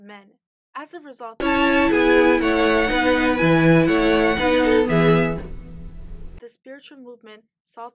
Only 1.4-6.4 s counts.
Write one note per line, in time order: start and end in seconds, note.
1.40 1.89 C#4
1.40 2.87 E4
1.40 1.89 C#5
1.40 1.92 A5
1.89 2.40 B3
1.89 2.39 G#4
1.89 2.41 G#5
2.40 2.89 A3
2.40 2.90 C#5
2.40 3.37 F#5
2.87 3.40 B3
2.87 3.36 D#4
2.87 3.87 B4
3.37 3.88 E3
3.37 4.35 E4
3.37 3.85 G#5
3.85 4.37 A3
3.85 4.36 C#5
3.85 4.83 F#5
4.37 4.87 B3
4.37 4.84 D#4
4.37 4.63 B4
4.64 4.89 A4
4.84 5.38 E3
4.84 5.33 B3
4.84 5.38 G#4
4.84 5.38 E5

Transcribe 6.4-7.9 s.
this spiritual movement sought